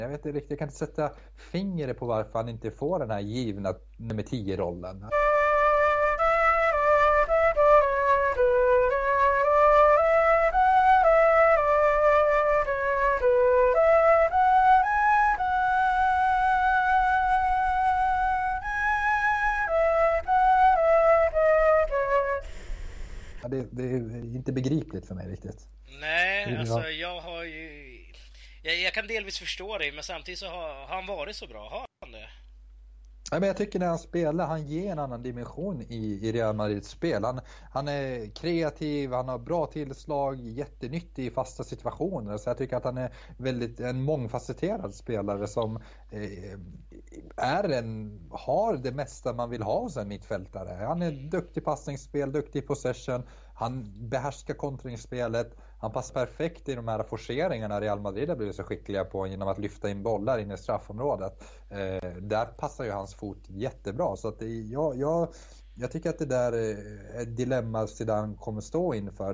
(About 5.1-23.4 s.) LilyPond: \new Staff \with { instrumentName = "flute" } { \time 4/4 \tempo 4 = 111 d''2 e''4 d''4 | e''8 d''8 cis''4 b'4 cis''4 | d''4 e''4 fis''4 e''4 | d''2 cis''4 b'4 |
e''4 fis''4 gis''4 fis''4~ | fis''1~ | fis''4 gis''2 e''4 | fis''4 e''4 dis''4 cis''4 | }